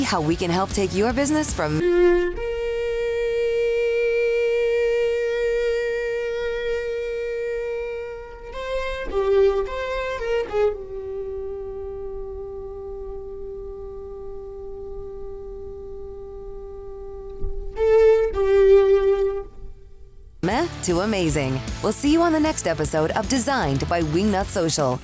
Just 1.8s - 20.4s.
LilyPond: \new Staff \with { instrumentName = "viola" } { \time 4/4 \tempo 4 = 109 f'4 ais'2.~ | ais'1~ | ais'1~ | ais'16 c''4 g'4 c''4 ais'8 gis'16~ |
gis'16 g'2.~ g'8.~ | g'1~ | g'1~ | g'4 a'4 g'2 | }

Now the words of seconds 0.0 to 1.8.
how we can help take your business from